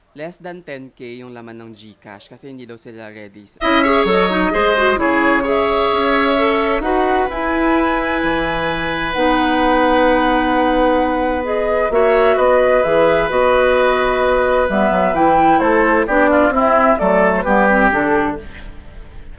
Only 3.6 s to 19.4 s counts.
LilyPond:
<<
  \new Staff \with { instrumentName = "flute" } { \time 4/4 \tempo 4 = 130 e''4 dis''2 cis''4 | e''2. fis''4 | gis''1 | fis''1~ |
fis''4 dis''4 e''4 dis''4 | e''4 dis''2. | e''4 g''4 c''4 d''4 | e''4 d''8. c''16 b'4 a'4 | }
  \new Staff \with { instrumentName = "oboe" } { \time 4/4 dis''8 cis''4. c''4 gis'4 | cis''2. b'4~ | b'1~ | b'1~ |
b'2 cis''4 b'4~ | b'1~ | b'2 a'4 g'8 f'8 | e'4 a'4 g'2 | }
  \new Staff \with { instrumentName = "clarinet" } { \time 4/4 e'8 gis'8 a'8 dis'8 gis'8 fis'8 e'4 | gis'2 a'4 fis'4 | e'1 | dis'1~ |
dis'4 gis'4 fis'2 | gis'4 fis'2. | b4 e'2 d'4 | c'4 a4 b8 c'8 d'4 | }
  \new Staff \with { instrumentName = "bassoon" } { \time 4/4 cis'4 fis4 gis4 cis4~ | cis4 cis'2 dis'4 | e'2 e2 | b1~ |
b2 ais4 b4 | e4 b2. | g8 fis8 e4 a4 b4 | c'4 fis4 g4 d4 | }
>>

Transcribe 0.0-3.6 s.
less than 10k yung laman ng Gcash kasi hindi daw sila ready